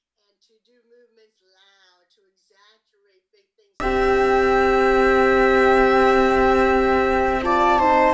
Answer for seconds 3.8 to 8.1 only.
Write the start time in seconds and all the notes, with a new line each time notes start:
3.80 C4 G4 E5 G5
7.42 F4 D5 A5
7.78 D#4 C5